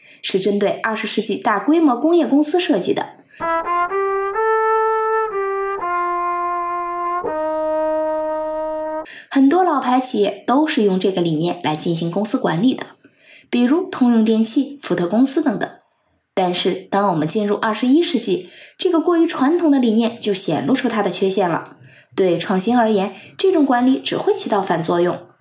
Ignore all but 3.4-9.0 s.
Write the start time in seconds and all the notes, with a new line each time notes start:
3.40 E4
3.65 F4
3.90 G4
4.34 A4
5.30 G4
5.80 F4
7.25 D#4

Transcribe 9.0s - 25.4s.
很多老牌企业都是用这个理念来进行公司管理的，比如通用电气、福特公司等等。但是，当我们进入二十一世纪，这个过于传统的理念就显露出它的缺陷了。对创新而言，这种管理只会起到反作用。